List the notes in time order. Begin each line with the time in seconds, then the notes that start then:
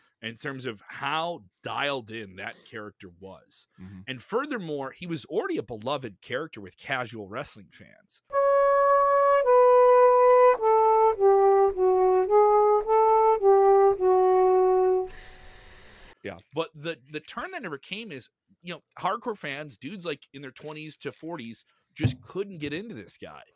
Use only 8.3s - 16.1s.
8.30 C#5
9.43 B4
10.57 A4
11.15 G4
11.73 F#4
12.26 G#4
12.84 A4
13.37 G4
13.96 F#4